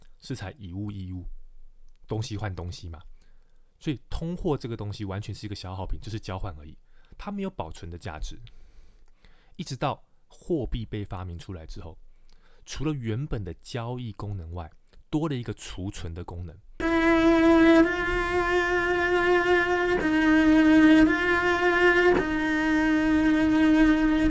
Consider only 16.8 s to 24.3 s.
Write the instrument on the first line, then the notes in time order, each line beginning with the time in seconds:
cello
16.80 E4
17.83 F4
20.00 D#4
21.06 F4
22.18 D#4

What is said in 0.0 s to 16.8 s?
是采以物易物，东西换东西嘛。所以通货这个东西完全是一个消耗品，就是交换而已，它没有保存的价值。一直到货币被发明出来之后，除了原本的交易功能外，多了一个储存的功能。